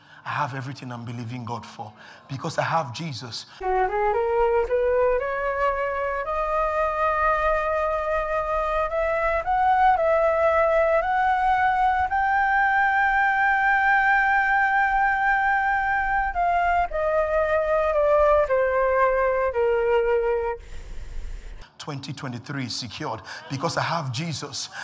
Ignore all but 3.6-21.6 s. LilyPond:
\new Staff \with { instrumentName = "flute" } { \time 4/4 \tempo 4 = 113 fis'8 gis'8 ais'4 b'4 cis''4~ | cis''4 dis''2.~ | dis''2 e''4 fis''4 | e''2 fis''2 |
g''1~ | g''1 | f''4 dis''2 d''4 | c''2 ais'2 | }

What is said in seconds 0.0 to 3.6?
I have everything I'm believing God for. Because I have Jesus,